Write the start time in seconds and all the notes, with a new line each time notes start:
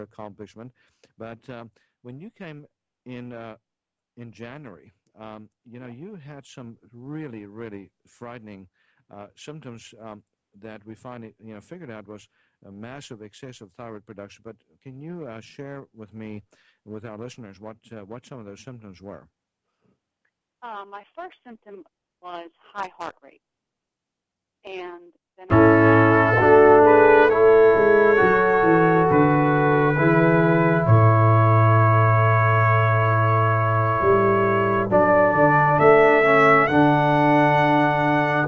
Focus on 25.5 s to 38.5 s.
25.50 A2 C#4 E4 A4
26.36 A3 D4 F#4
26.83 G#4 B4
27.29 E4 A4 C#5
27.75 G#3
28.16 F#3 F#4
28.62 E3
29.10 D3 B4
29.96 E3 E4 G#4
30.86 A2 A4 C#5
34.00 G3
34.90 F#3 D4 D5
35.33 D3
35.79 A3 E5
36.23 C#4
36.67 D3 D4 F#5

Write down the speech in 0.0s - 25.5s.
accomplishment. But um, when you came in uh, in January, um, you know you had some really really frightening uh, symptoms. Um, that we finally, you know, figured out was a massive excess of thyroid production. But can you uh, share with me, with our listeners, what uh, what some of those symptoms were? Uh, my first symptom was high heart rate, and then